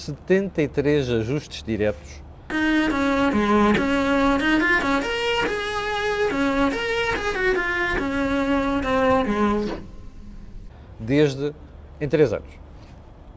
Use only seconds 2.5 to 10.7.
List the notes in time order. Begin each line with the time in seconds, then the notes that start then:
2.50 D#4
2.91 C#4
3.32 G#3
3.77 C#4
4.40 D#4
4.60 F4
4.81 C#4
5.02 A#4
5.46 G#4
6.30 C#4
6.72 A#4
7.16 G#4
7.35 F#4
7.55 F4
7.98 C#4
8.83 C4
9.25 G#3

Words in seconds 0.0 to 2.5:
73 ajustes diretos